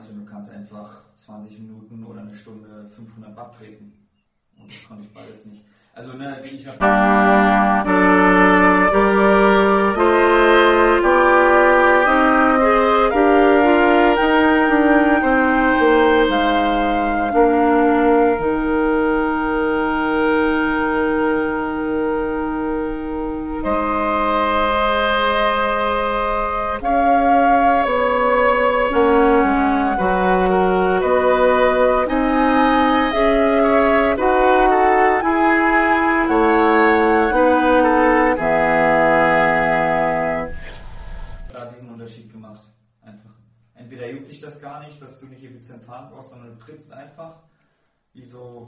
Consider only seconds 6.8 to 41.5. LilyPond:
<<
  \new Staff \with { instrumentName = "flute" } { \time 4/4 \tempo 4 = 57 g'4 d''2 dis''4 | d''4 dis''4 f''4 g''4~ | g''4 f''2 g''4~ | g''1 |
dis''2. f''4 | cis''4 fis''2 dis''4 | gis''4 e''4 fis''4 gis''4 | fis''2 e''2 | }
  \new Staff \with { instrumentName = "oboe" } { \time 4/4 d'4 a'4 ais'4 c''4 | g'4. c''8 ais'2 | c''2 ais'2~ | ais'1 |
c''2. cis''4~ | cis''2 b'8 ais'8 b'4 | dis''4. cis''8 b'8 a'8 gis'4 | cis''4 b'8 a'8 gis'2 | }
  \new Staff \with { instrumentName = "clarinet" } { \time 4/4 ais4 d'4 g'4 f'4~ | f'4 dis'8 gis'8 g'8 f'8 dis'4~ | dis'2 d'4 dis'4~ | dis'1~ |
dis'4 gis'2.~ | gis'4 cis'4 fis'2 | dis'4 gis'4 fis'4 e'4~ | e'4 dis'4 b2 | }
  \new Staff \with { instrumentName = "bassoon" } { \time 4/4 g4 fis4 g4 a4 | b4 c'4 d'4 dis'8 d'8 | c'8 ais8 gis4 ais4 dis4~ | dis1 |
gis2. cis'4 | b4 ais8 gis8 fis4 b4 | c'4 cis'4 dis'4 e'4 | a4 b4 e2 | }
>>